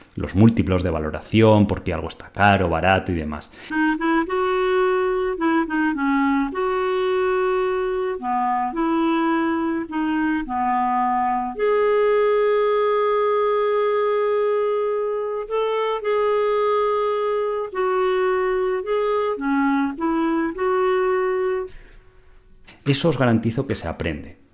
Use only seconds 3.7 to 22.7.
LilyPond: \new Staff \with { instrumentName = "clarinet" } { \time 4/4 \tempo 4 = 107 dis'8 e'8 fis'2 e'8 dis'8 | cis'4 fis'2. | b4 e'2 dis'4 | b2 gis'2~ |
gis'1~ | gis'4 a'4 gis'2~ | gis'4 fis'2 gis'4 | cis'4 e'4 fis'2 | }